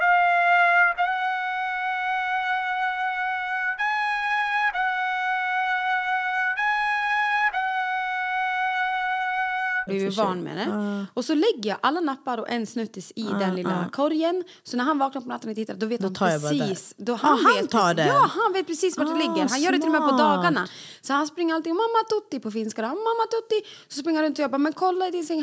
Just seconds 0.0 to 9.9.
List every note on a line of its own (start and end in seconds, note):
0.00 0.94 F5
0.97 3.78 F#5
3.78 4.71 G#5
4.73 6.56 F#5
6.56 7.50 G#5
7.53 9.87 F#5